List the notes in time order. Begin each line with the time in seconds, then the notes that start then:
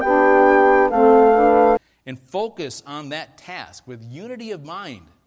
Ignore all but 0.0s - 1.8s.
0.00 B3 D4 G4 G5
0.90 A3 C4 A4 F5
1.33 D4 B4